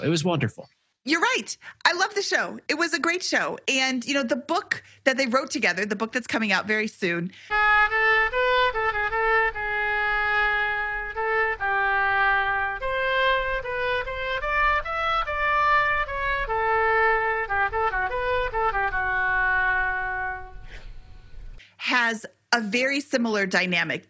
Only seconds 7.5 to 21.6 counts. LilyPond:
\new Staff \with { instrumentName = "oboe" } { \time 4/4 \tempo 4 = 147 gis'4 a'4 b'4 a'8 gis'8 | a'4 gis'2.~ | gis'4 a'4 g'2~ | g'4 c''2 b'4 |
c''4 d''4 e''4 d''4~ | d''4 cis''4 a'2~ | a'8 g'8 a'8 fis'8 b'4 a'8 g'8 | fis'1 | }